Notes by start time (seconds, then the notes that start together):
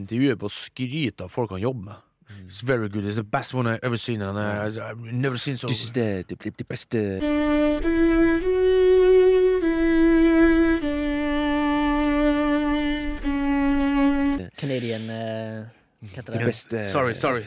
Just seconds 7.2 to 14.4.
7.20 D4
7.83 E4
8.41 F#4
9.61 E4
10.81 D4
13.23 C#4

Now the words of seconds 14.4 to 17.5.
Canadian uh, Hva heter Det det? beste Sorry, sorry.